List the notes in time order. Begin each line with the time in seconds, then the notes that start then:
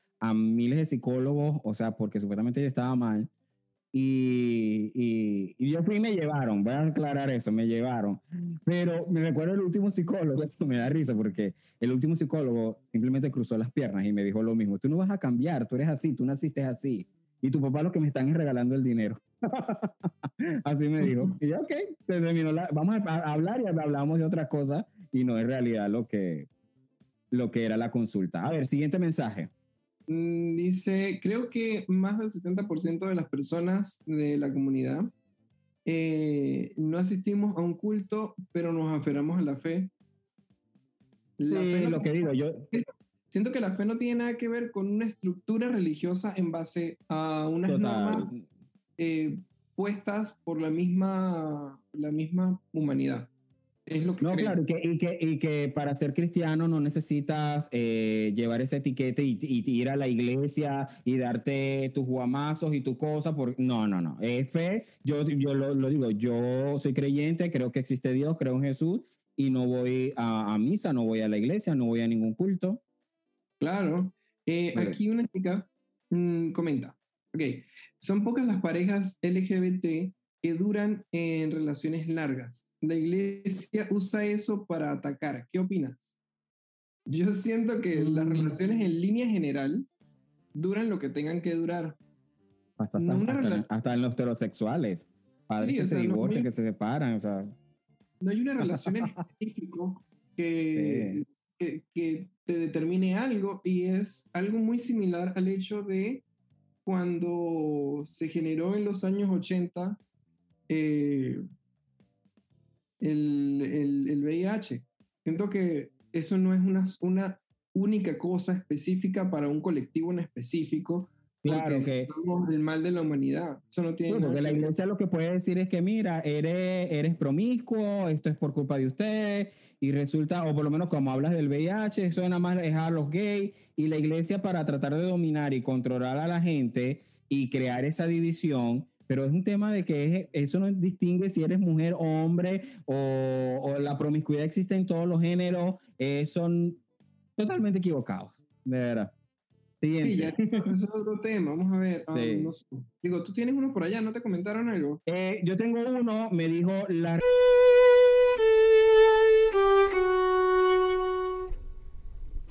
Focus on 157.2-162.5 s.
157.20 B4
158.37 A4
159.52 G4
159.92 F#4